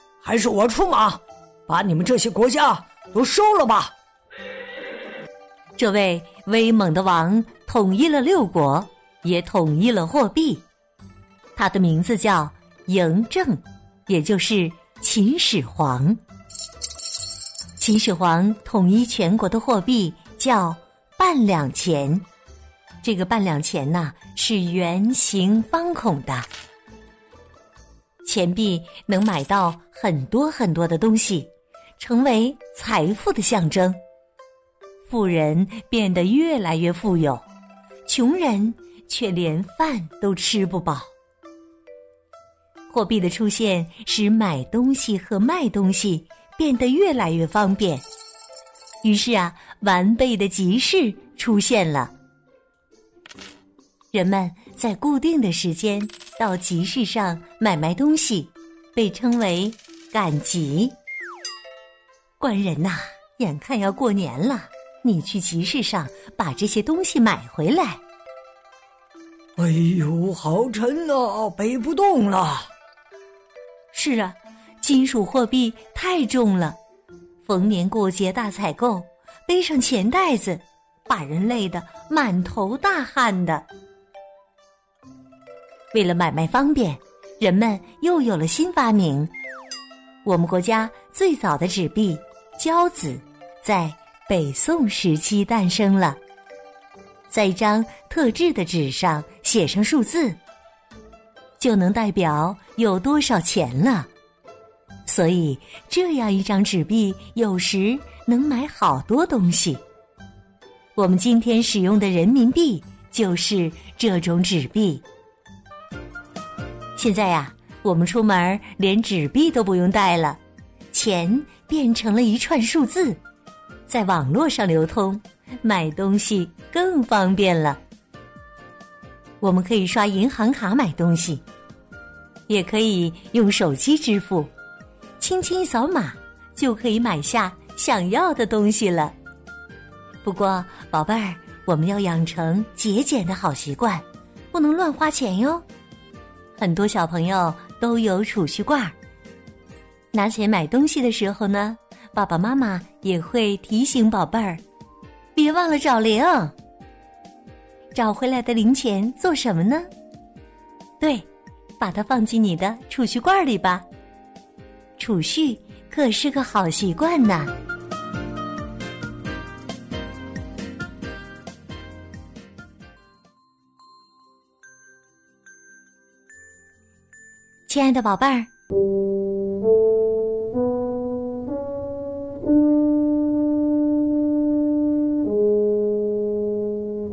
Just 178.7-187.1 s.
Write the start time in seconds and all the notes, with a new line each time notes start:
178.70 G3
179.61 A3
180.53 B3
181.47 C#4
182.45 D4
185.25 G#3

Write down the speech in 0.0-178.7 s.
还是我出马，把你们这些国家都收了吧。这位威猛的王统一了六国，也统一了货币。他的名字叫嬴政，也就是秦始皇。秦始皇统一全国的货币叫半两钱，这个半两钱呐是圆形方孔的。钱币能买到很多很多的东西，成为财富的象征。富人变得越来越富有，穷人却连饭都吃不饱。货币的出现使买东西和卖东西变得越来越方便。于是啊，完备的集市出现了。人们在固定的时间到集市上买卖东西，被称为赶集。官人呐，眼看要过年了，你去集市上把这些东西买回来。哎呦，好沉呐，背不动了。是啊，金属货币太重了。逢年过节大采购，背上钱袋子，把人累得满头大汗的。为了买卖方便，人们又有了新发明。我们国家最早的纸币交子，在北宋时期诞生了。在一张特制的纸上写上数字，就能代表有多少钱了。所以，这样一张纸币有时能买好多东西。我们今天使用的人民币就是这种纸币。现在呀，我们出门连纸币都不用带了，钱变成了一串数字，在网络上流通，买东西更方便了。我们可以刷银行卡买东西，也可以用手机支付。轻轻一扫码，就可以买下想要的东西了。不过，宝贝儿，我们要养成节俭的好习惯，不能乱花钱哟。很多小朋友都有储蓄罐，拿钱买东西的时候呢，爸爸妈妈也会提醒宝贝儿，别忘了找零。找回来的零钱做什么呢？对，把它放进你的储蓄罐里吧。储蓄可是个好习惯呢。亲爱的宝贝儿，